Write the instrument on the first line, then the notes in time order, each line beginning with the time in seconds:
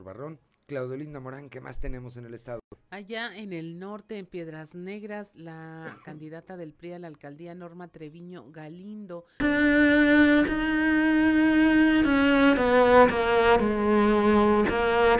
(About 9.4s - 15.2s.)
cello
9.40 D4
10.47 D#4
12.04 C#4
12.56 B3
13.09 A#3
13.59 G#3
14.69 A#3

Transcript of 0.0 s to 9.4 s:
Barrón. Claudio Linda Morán, ¿qué más tenemos en el estado? Allá en el norte, en Piedras Negras, la candidata del PRI a la alcaldía, Norma Treviño Galindo,